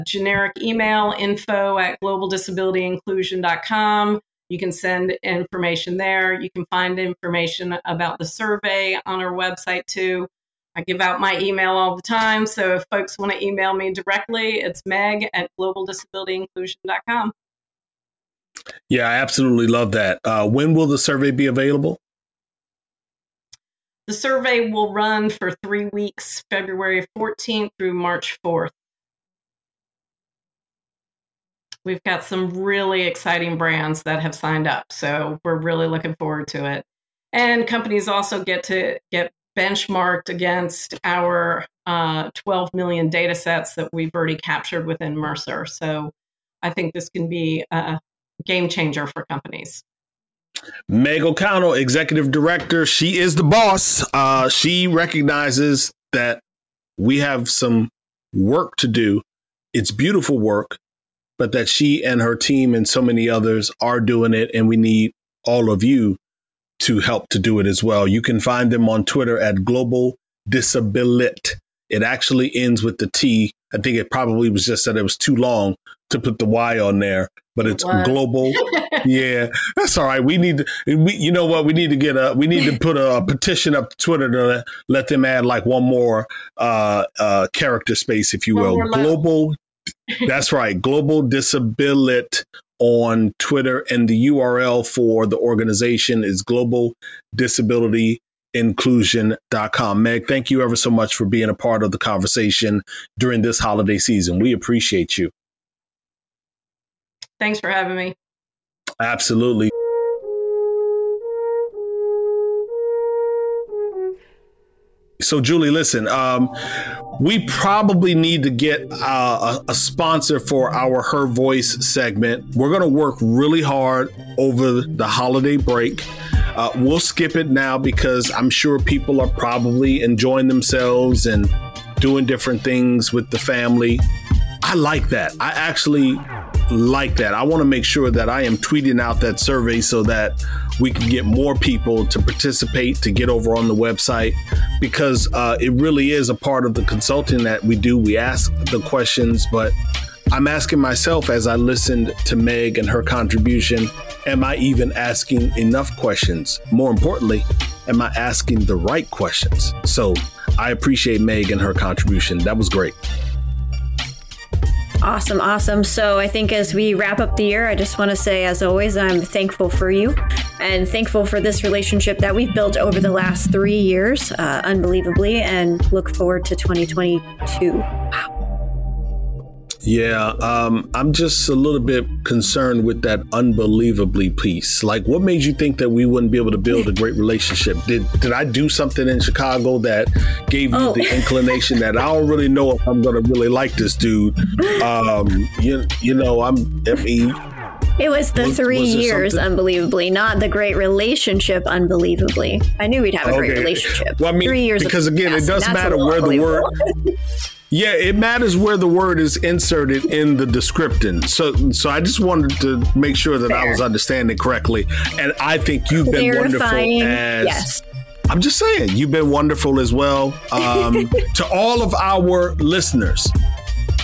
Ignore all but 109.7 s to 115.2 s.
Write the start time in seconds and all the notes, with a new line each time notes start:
109.70 A#4
110.22 G#4
111.20 A#4
111.73 G#4
112.67 A#4
113.68 G#4
113.91 F#4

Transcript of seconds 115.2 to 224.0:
So, Julie, listen, um, we probably need to get uh, a, a, sponsor for our Her Voice segment. We're going to work really hard over the holiday break. Uh, we'll skip it now because I'm sure people are probably enjoying themselves and doing different things with the family. I like that. I actually like that. I want to make sure that I am tweeting out that survey so that we can get more people to participate to get over on the website because uh, it really is a part of the consulting that we do. We ask the questions, but I'm asking myself as I listened to Meg and her contribution, am I even asking enough questions? More importantly, am I asking the right questions? So I appreciate Meg and her contribution. That was great. Awesome, awesome. So I think as we wrap up the year, I just want to say, as always, I'm thankful for you and thankful for this relationship that we've built over the last three years, uh, unbelievably, and look forward to 2022. Wow. Yeah, um, I'm just a little bit concerned with that unbelievably piece. Like, what made you think that we wouldn't be able to build a great relationship? Did did I do something in Chicago that gave you Oh. the inclination that I don't really know if I'm going to really like this dude? Um, you you know, I'm. I mean, It was the Was- three was years, something- unbelievably, not the great relationship, unbelievably. I knew we'd have a great relationship. Well, I mean, three years because again, it does that's a matter where the word. Yeah, it matters where the word is inserted in the description. So, so I just wanted to make sure that I was understanding correctly. And I think you've been wonderful as. yes. I'm just saying, you've been wonderful as well. Um, to all of our listeners,